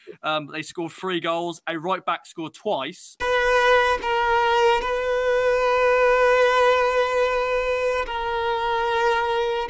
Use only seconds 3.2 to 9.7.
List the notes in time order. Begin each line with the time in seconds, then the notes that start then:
3.20 B4
4.01 A#4
4.81 B4
8.06 A#4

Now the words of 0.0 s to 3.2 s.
Um, they scored three goals. A right back scored twice.